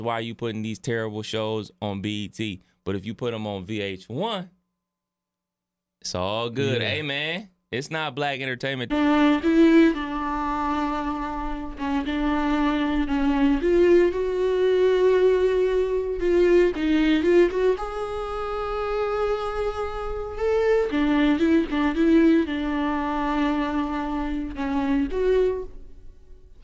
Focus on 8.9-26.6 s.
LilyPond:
\new Staff \with { instrumentName = "viola" } { \time 4/4 \tempo 4 = 115 d'4 e'4 d'2~ | d'4. cis'8 d'2 | cis'4 f'4 fis'2~ | fis'2 f'4 dis'4 |
f'8 fis'8 gis'2.~ | gis'2 a'4 d'4 | e'8 d'8 e'4 d'2~ | d'2 cis'4 fis'4 | }